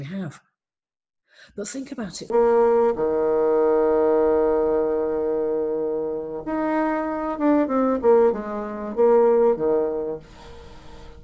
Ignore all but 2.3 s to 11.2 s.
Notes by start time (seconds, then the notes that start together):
2.30 A#3
2.95 D#3
6.45 D#4
7.38 D4
7.67 C4
8.02 A#3
8.32 G#3
8.95 A#3
9.56 D#3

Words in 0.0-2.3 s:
have. But think about it